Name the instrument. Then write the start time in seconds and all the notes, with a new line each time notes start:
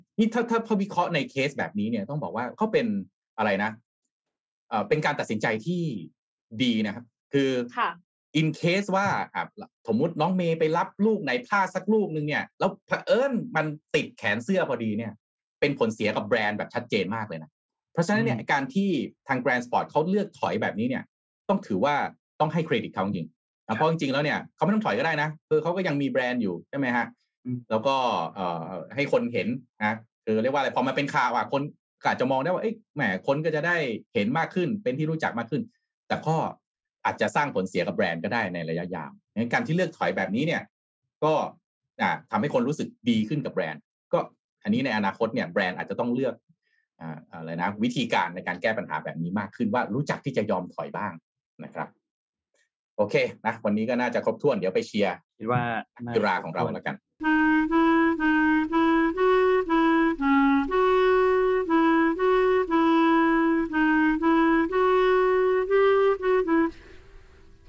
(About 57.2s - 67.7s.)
clarinet
57.20 D#4
57.67 E4
58.16 D#4
58.69 E4
59.13 F#4
59.65 E4
60.16 C#4
60.68 F#4
61.65 E4
62.15 F#4
62.67 E4
63.69 D#4
64.18 E4
64.68 F#4
65.67 G4
66.19 F#4
66.43 E4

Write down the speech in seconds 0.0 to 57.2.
นี่ถ้าถ้าพอวิเคราะห์ในเคสแบบนี้เนี่ยต้องบอกว่าเขาเป็นอะไรนะเป็นการตัดสินใจที่ดีนะครับ คือ in case ว่า สมมติน้องเมย์ไปรับลูกไหนพลาดสักลูกนึงเนี่ย แล้วเผอิญมันติดแขนเสื้อพอดีเนี่ยเป็นผลเสียกับแบรนด์แบบชัดเจนมากเลยนะเพราะฉะนั้นเนี่ยการที่ทางแกรนด์สปอร์ตเขาเลือกถอยแบบนี้เนี่ยต้องถือว่าต้องให้เครดิตเขาจริงเพราะจริงๆแล้วเนี่ยเขาไม่ต้องถอยก็ได้นะคือเขาก็ยังมีแบรนด์อยู่ใช่ไหมฮะแล้วก็เอ่อให้คนเห็นนะคือเรียกว่าอะไรพอมาเป็นข่าวอะคนอาจจะมองได้ว่าเอ้ยแหมคนก็จะได้เห็นมากขึ้นเป็นที่รู้จักมากขึ้นแต่ก็อาจจะสร้างผลเสียกับแบรนด์ก็ได้ในระยะยาวงั้นการที่เลือกถอยแบบนี้เนี่ยก็อ่าทำให้คนรู้สึกดีขึ้นกับแบรนด์ก็อันนี้ในอนาคตเนี่ยแบรนด์อาจจะต้องเลือกอ่าอะไรนะวิธีการในการแก้ปัญหาแบบนี้มากขึ้นว่ารู้จักที่จะยอมถอยบ้างนะครับโอเคนะวันนี้ก็น่าจะครบถ้วนเดี๋ยวไปเชียร์คิดว่ากีฬาของเราแล้วกัน